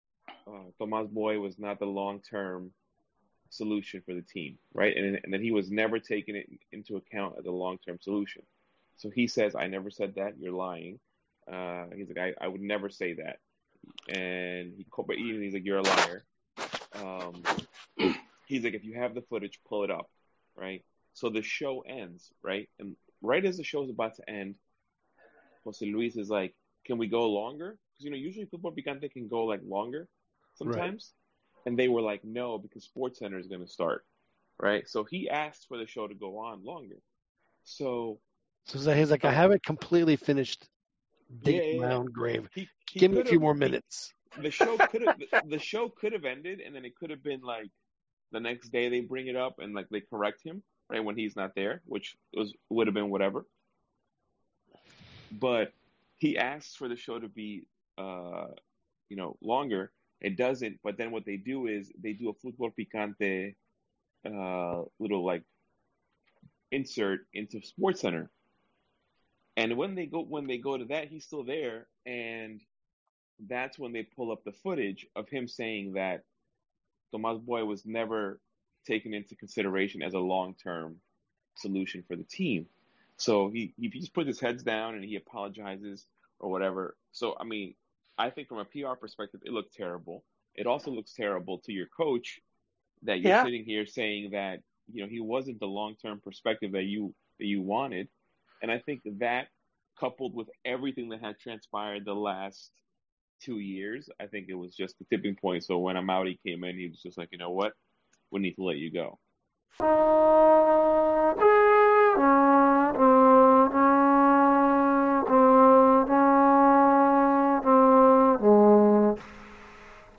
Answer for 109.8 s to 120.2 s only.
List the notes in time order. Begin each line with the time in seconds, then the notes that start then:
109.80 D#4
111.40 G#4
112.16 C#4
112.95 C4
113.70 C#4
115.28 C4
116.06 C#4
117.62 C4
118.39 G#3